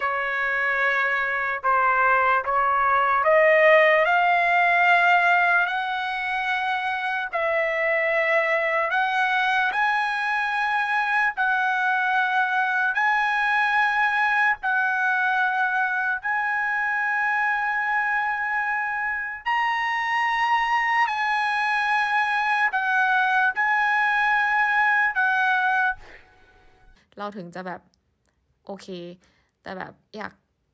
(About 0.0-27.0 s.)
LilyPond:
\new Staff \with { instrumentName = "trumpet" } { \time 4/4 \tempo 4 = 74 cis''2 c''4 cis''4 | dis''4 f''2 fis''4~ | fis''4 e''2 fis''4 | gis''2 fis''2 |
gis''2 fis''2 | gis''1 | ais''2 gis''2 | fis''4 gis''2 fis''4 | }